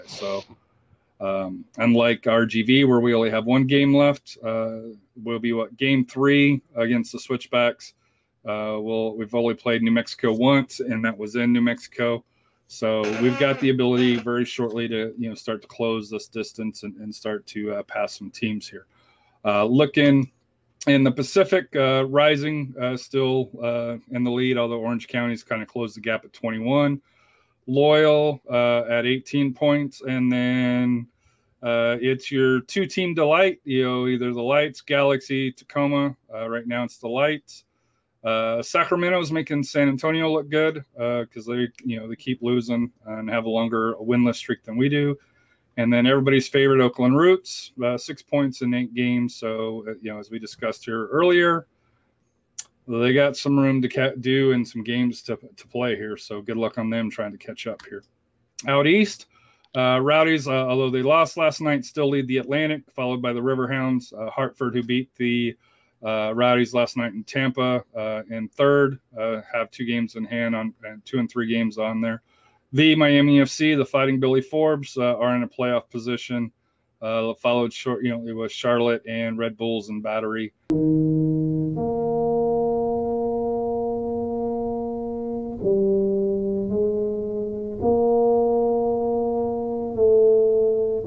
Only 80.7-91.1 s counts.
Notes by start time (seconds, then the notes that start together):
80.70 D#3
81.76 A#3
85.62 G3
86.69 G#3
87.81 A#3
89.94 A3